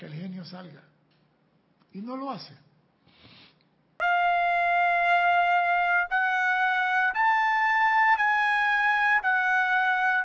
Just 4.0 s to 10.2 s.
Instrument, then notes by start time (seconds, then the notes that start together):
trumpet
4.00 F5
6.10 F#5
7.14 A5
8.17 G#5
9.22 F#5